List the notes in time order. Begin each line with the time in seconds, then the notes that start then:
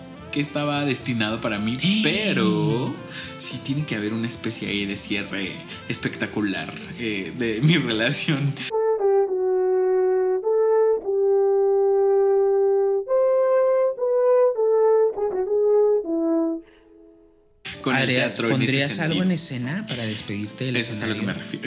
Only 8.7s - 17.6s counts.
8.70 A4
8.99 G4
9.27 F#4
10.42 A4
11.03 G4
13.06 C5
13.97 B4
14.55 A4
15.16 G#4
15.31 F#4
15.46 G#4
16.04 E4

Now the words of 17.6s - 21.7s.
con el teatro en ¿Pondrías algo sentido. en escena para despedirte del Eso es a lo que me refiero.